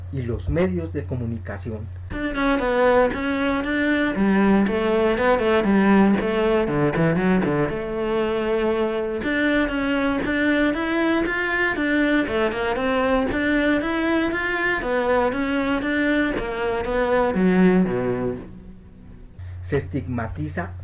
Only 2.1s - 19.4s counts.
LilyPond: \new Staff \with { instrumentName = "cello" } { \time 4/4 \tempo 4 = 118 d'8 cis'8 b4 cis'4 d'4 | g4 a4 b8 a8 g4 | a4 d8 e8 fis8 d8 a4~ | a2 d'4 cis'4 |
d'4 e'4 f'4 d'4 | a8 ais8 c'4 d'4 e'4 | f'4 b4 cis'4 d'4 | ais4 b4 fis4 b,4 | }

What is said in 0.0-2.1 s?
y los medios de comunicación